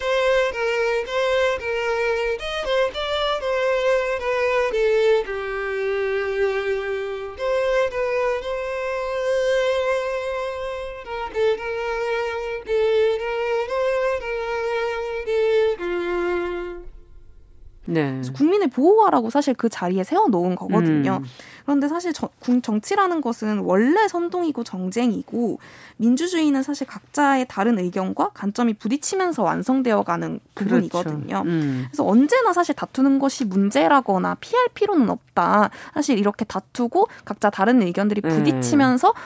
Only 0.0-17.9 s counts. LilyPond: \new Staff \with { instrumentName = "violin" } { \time 4/4 \tempo 4 = 114 c''4 ais'4 c''4 ais'4~ | ais'8 dis''8 c''8 d''4 c''4. | b'4 a'4 g'2~ | g'2 c''4 b'4 |
c''1~ | c''4 ais'8 a'8 ais'2 | a'4 ais'4 c''4 ais'4~ | ais'4 a'4 f'2 | }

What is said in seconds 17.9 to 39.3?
네. 그래서 국민을 보호하라고 사실 그 자리에 세워 놓은 거거든요. 음. 그런데 사실 정, 정치라는 것은 원래 선동이고 정쟁이고 민주주의는 사실 각자의 다른 의견 과 관점이 부딪히면서 완성되어 가는 부분이거든요. 그렇죠. 음. 그래서 언제나 사실 다투는 것이 문제라거나 피할 필요는 없다. 사실 이렇게 다투고 각자 다른 의견들이 네. 부딪히면서 네.